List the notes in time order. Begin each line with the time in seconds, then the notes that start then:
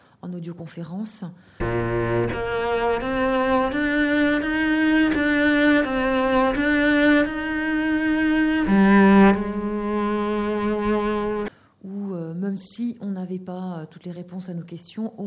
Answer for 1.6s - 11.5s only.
1.60 A#2
2.33 A#3
3.01 C4
3.72 D4
4.41 D#4
5.14 D4
5.84 C4
6.55 D4
7.25 D#4
8.67 G3
9.34 G#3